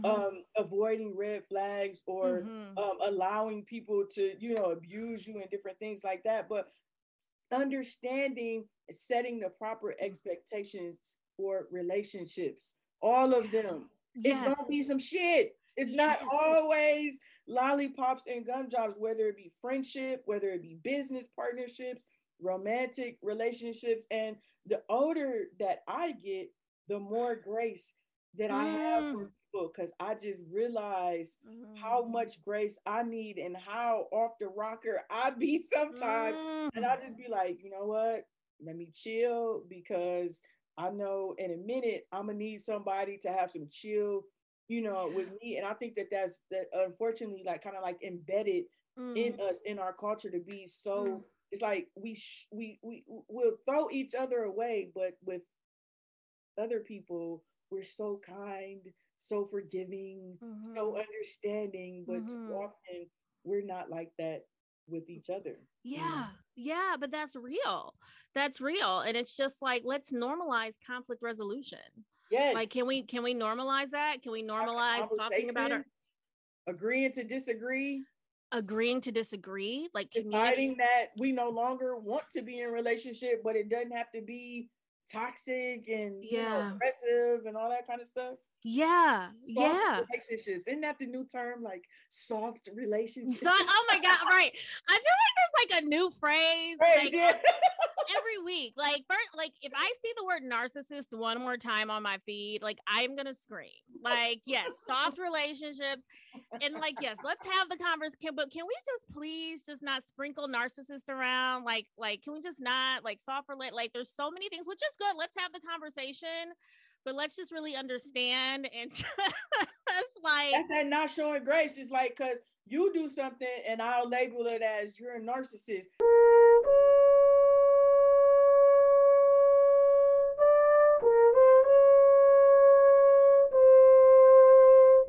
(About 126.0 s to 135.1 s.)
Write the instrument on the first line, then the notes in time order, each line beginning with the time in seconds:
horn
126.00 A#4
126.63 C#5
130.38 D5
131.02 A#4
131.33 C5
131.63 C#5
133.51 C5